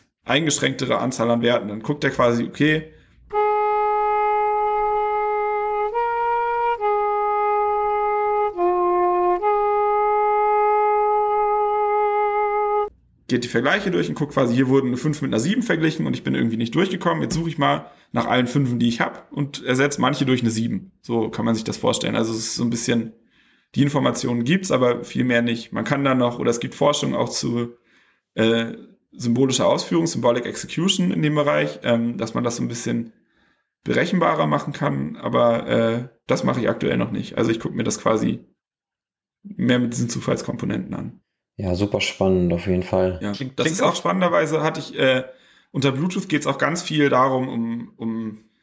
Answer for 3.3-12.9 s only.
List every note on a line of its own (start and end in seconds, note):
3.32 5.91 G#4
5.91 6.77 A#4
6.77 8.51 G#4
8.52 9.39 F4
9.39 12.87 G#4